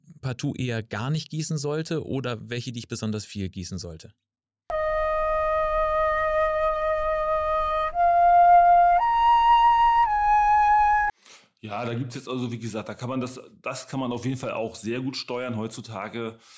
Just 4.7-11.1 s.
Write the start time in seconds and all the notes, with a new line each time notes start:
4.70 D#5
7.92 F5
8.98 A#5
10.05 G#5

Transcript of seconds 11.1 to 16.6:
Ja, da gibt's jetzt also, wie gesagt, da kann man das, das kann man auf jeden Fall auch sehr gut steuern heutzutage.